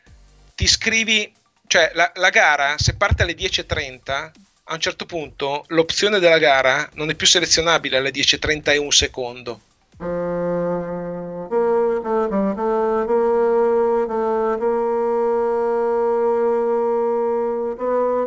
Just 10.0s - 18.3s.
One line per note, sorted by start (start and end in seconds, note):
10.00 11.49 F3
11.49 12.00 A#3
12.03 12.29 A3
12.30 12.55 G3
12.55 13.06 A3
13.06 14.07 A#3
14.07 14.58 A3
14.59 17.77 A#3
17.77 18.26 B3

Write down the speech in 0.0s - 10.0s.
ti iscrivi, cioè la, la gara, se parte alle 10.30, a un certo punto l'opzione della gara non è più selezionabile alle 10.30 e un secondo.